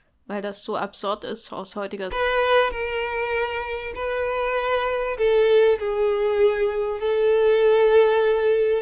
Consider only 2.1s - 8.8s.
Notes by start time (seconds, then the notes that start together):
2.11 B4
2.70 A#4
3.94 B4
5.17 A4
5.79 G#4
7.00 A4